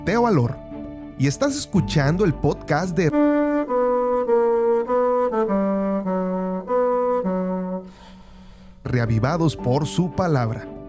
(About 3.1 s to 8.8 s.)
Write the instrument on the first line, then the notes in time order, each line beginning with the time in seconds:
bassoon
3.10 D4
3.67 B3
4.26 A#3
4.86 B3
5.30 A3
5.47 G3
6.04 F#3
6.66 B3
7.23 F#3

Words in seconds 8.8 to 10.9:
Reavivados por su palabra,